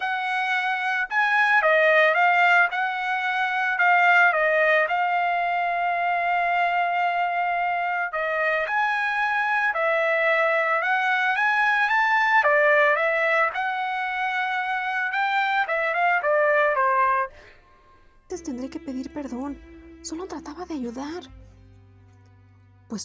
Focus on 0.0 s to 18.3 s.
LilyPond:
\new Staff \with { instrumentName = "trumpet" } { \time 4/4 \tempo 4 = 111 fis''2 gis''4 dis''4 | f''4 fis''2 f''4 | dis''4 f''2.~ | f''2. dis''4 |
gis''2 e''2 | fis''4 gis''4 a''4 d''4 | e''4 fis''2. | g''4 e''8 f''8 d''4 c''4 | }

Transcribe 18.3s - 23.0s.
veces tendré que pedir perdón? Solo trataba de ayudar. Pues